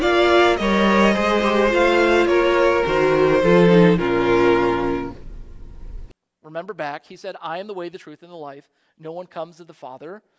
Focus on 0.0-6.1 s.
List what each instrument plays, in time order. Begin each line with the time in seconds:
0.00 cello A#3, viola F4, violin D5 F5
0.56 cello G3, viola A#4, violin C#5 D#5
1.13 cello G#3, viola G#4, violin C5
1.43 viola G4
1.69 cello A3, viola F4, violin F5
2.25 cello A#3, violin A#4 C#5
2.85 cello D#3, viola F#4, violin C5
3.42 cello F3, viola F4, violin A4
3.69 viola D#4
3.98 cello A#2, viola C#4, violin F4 A#4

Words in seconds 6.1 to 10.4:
remember back, he said, I am the way, the truth, and the life. No one comes to the Father